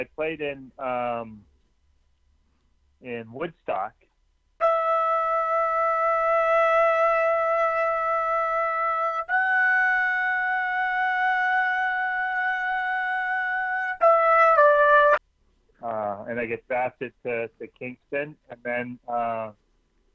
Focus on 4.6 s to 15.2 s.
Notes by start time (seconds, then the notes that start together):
4.60 E5
9.28 F#5
14.00 E5
14.56 D5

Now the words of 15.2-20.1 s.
uh, and I get drafted to, to Kingston, and then uh,